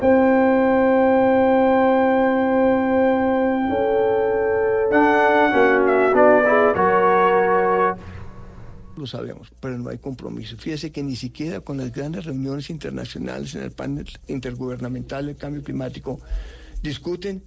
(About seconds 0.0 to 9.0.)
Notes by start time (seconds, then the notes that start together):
0.00 C4 E4 C5 G5
3.69 C#4 A4
4.90 D4 F#5
5.50 A#3 C#4 F#4
5.86 E5
6.13 B3 D4 D5
6.45 E4 G#4
6.74 F#3 F#4 A#4 C#5